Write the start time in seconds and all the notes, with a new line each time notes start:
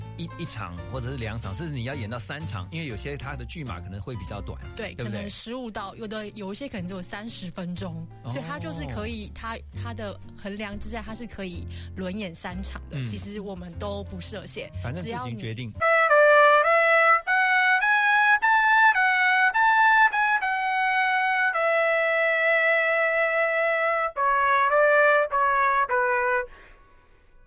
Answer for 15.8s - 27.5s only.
15.80 E5
16.09 D5
16.63 E5
17.26 F#5
17.80 G#5
18.41 A5
18.94 F#5
19.53 A5
20.11 G#5
20.41 F#5
21.53 E5
24.16 C#5
24.70 D5
25.31 C#5
25.89 B4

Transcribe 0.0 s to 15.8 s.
一一场或者是两场，甚至你要演到三场，因为有些他的剧码可能会比较短。对，对对可能十五到有的有一些可能只有三十分钟，哦所以他就是可以，他他的衡量之下，他是可以轮演三场的。嗯其实我们都不设限，反正自行决定。